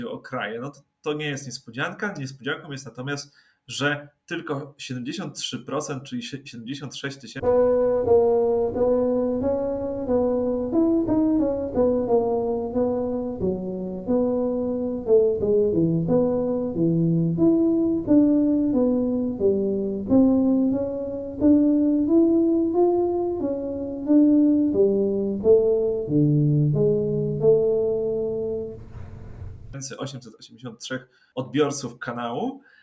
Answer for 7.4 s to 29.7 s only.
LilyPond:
\new Staff \with { instrumentName = "tuba" } { \time 4/4 \tempo 4 = 90 b4 ais4 b4 cis'4 | b4 e'8 dis'8 cis'8 b8 ais4 | b4 fis4 b4. a8 | gis8 e8 b4 e4 e'4 |
d'4 b4 g4 c'4 | cis'4 d'4 e'4 f'4 | cis'4 d'4 g4 a4 | d4 gis4 a2 | }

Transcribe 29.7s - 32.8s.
883 odbiorców kanału